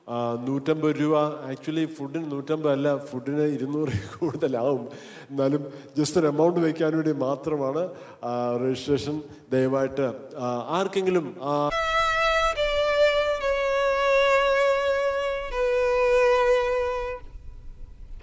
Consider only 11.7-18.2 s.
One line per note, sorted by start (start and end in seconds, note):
11.70 12.55 E5
12.56 13.40 D5
13.40 15.51 C#5
15.51 17.20 B4